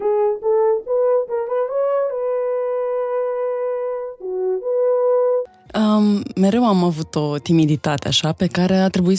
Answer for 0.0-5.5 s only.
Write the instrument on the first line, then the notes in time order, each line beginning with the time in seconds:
horn
0.00 G#4
0.42 A4
0.86 B4
1.28 A#4
1.47 B4
1.68 C#5
2.10 B4
4.20 F#4
4.61 B4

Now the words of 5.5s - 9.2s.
Um, mereu am avut o timiditate așa pe care a trebuit